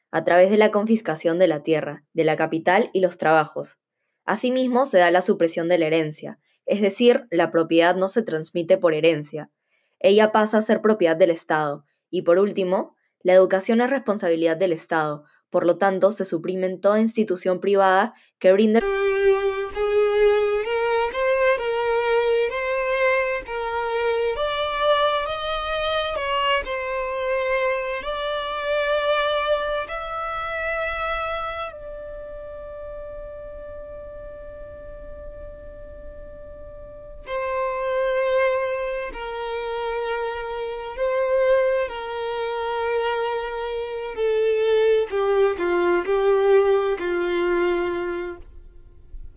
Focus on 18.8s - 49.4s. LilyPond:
\new Staff \with { instrumentName = "violin" } { \time 4/4 \tempo 4 = 65 g'4 gis'4 ais'8 c''8 ais'4 | c''4 ais'4 d''4 dis''4 | cis''8 c''4. d''2 | e''2 d''2~ |
d''1 | c''2 ais'2 | c''4 ais'2~ ais'8 a'8~ | a'8 g'8 f'8 g'4 f'4. | }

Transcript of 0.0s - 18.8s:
a través de la confiscación de la tierra, de la capital y los trabajos. Asimismo, se da la supresión de la herencia, es decir, la propiedad no se transmite por herencia. Ella pasa a ser propiedad del Estado. Y por último, la educación es responsabilidad del Estado, por lo tanto, se suprime toda institución privada que brinda